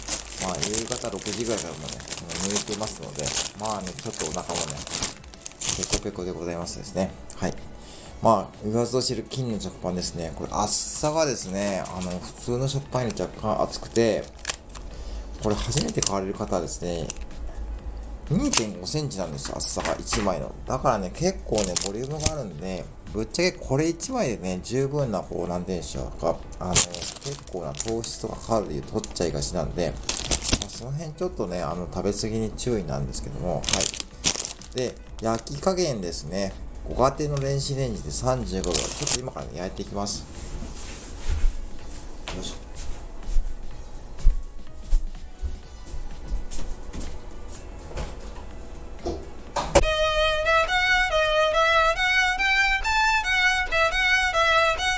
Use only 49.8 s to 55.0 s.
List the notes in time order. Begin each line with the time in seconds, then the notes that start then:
49.82 D#5
50.44 E5
50.68 F#5
51.10 D#5
51.53 E5
51.95 F#5
52.37 G5
52.84 A5
53.23 F#5
53.71 E5
53.91 F#5
54.33 E5
54.78 F#5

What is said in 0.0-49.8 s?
まあ夕方6時ぐらいからもね、抜いてますので、まあね、ちょっとお腹もね、ペコペコでございますですね。はい。まあ、言わずと知る金の食パンですね。これ厚さがですね、あの、普通の食パンより若干厚くて、これ初めて買われる方はですね、2.5センチなんですよ、厚さが1枚の。だからね、結構ね、ボリュームがあるんで、ぶっちゃけこれ1枚でね、十分な、こう、なんて言うんでしょうか、あの、結構な糖質とかカロリー取っちゃいがちなんで、まあ、その辺ちょっとね、あの、食べ過ぎに注意なんですけども、はい。で、焼き加減ですね、ご家庭の電子レンジで35度、ちょっと今からね、焼いていきます。よいしょ。